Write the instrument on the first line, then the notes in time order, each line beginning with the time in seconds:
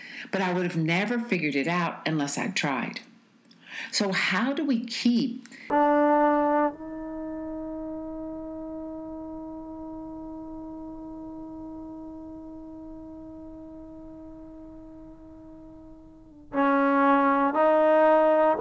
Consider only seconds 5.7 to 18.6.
trombone
5.70 D4
6.73 D#4
16.52 C#4
17.54 D#4